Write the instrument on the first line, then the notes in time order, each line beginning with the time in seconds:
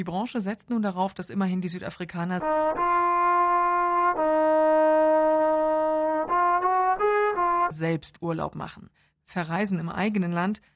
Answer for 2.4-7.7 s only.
trombone
2.40 D#4
2.76 F4
4.16 D#4
6.29 F4
6.61 F#4
6.99 G#4
7.35 F4